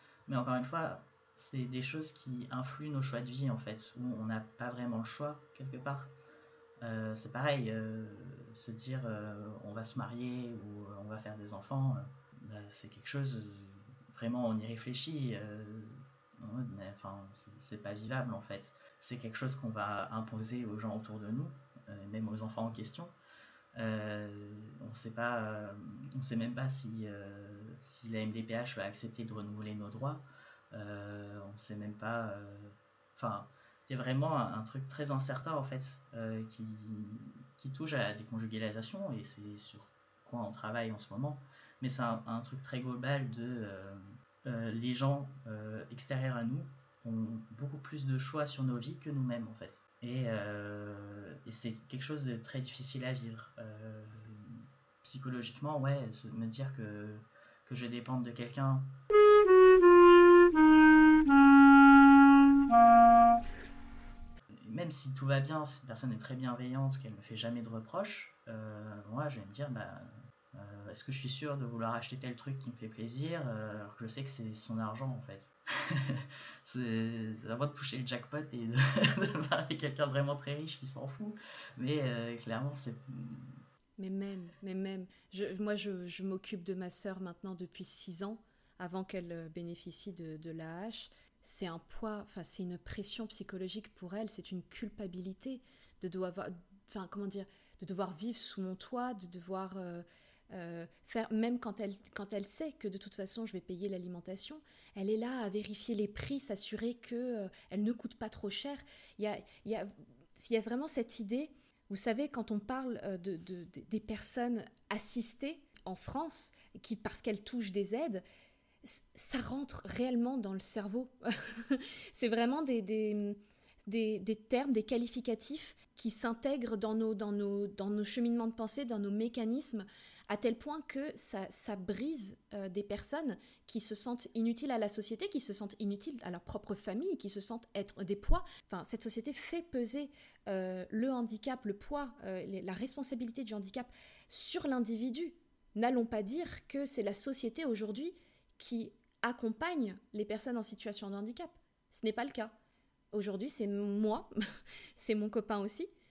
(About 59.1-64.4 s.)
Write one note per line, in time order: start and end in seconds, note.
59.10 59.44 G#4
59.44 59.79 F#4
59.79 60.50 F4
60.51 61.22 D#4
61.25 62.67 C#4
62.67 63.39 A#3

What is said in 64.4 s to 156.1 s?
même si tout va bien, cette personne est très bienveillante, qu'elle me fait jamais de reproches, euh, moi je vais me dire, bah, est-ce que je suis sûr de vouloir acheter tel truc qui me fait plaisir alors que je sais que c'est son argent en fait C'est à de toucher le jackpot et de, de quelqu'un de vraiment très riche qui s'en fout, mais clairement c'est mais même, mais même. Moi, je, m'occupe de ma sœur maintenant depuis six ans, avant qu'elle euh, bénéficie de, de l'AH. C'est un poids, enfin, c'est une pression psychologique pour elle, c'est une culpabilité de devoir, enfin, comment dire, de devoir vivre sous mon toit, de devoir euh, euh, faire, même quand elle, quand elle sait que de toute façon je vais payer l'alimentation, elle est là à vérifier les prix, s'assurer que elle ne coûte pas trop cher. Il y a, y a, y a vraiment cette idée vous savez, quand on parle euh, de, des personnes assistées en France, qui, parce qu'elles touchent des aides, ça rentre réellement dans le cerveau. c'est vraiment des, des, des, termes, des qualificatifs qui s'intègrent dans nos, dans, nos, dans nos cheminements de pensée, dans nos mécanismes, à tel point que ça, ça brise euh, des personnes qui se sentent inutiles à la société, qui se sentent inutiles à leur propre famille, qui se sentent être des poids. Enfin, cette société fait peser euh, le handicap, le poids, euh, la responsabilité du handicap sur l'individu. N'allons pas dire que c'est la société aujourd'hui qui accompagne les personnes en situation de handicap. Ce n'est pas le cas. Aujourd'hui, c'est moi, c'est mon copain aussi,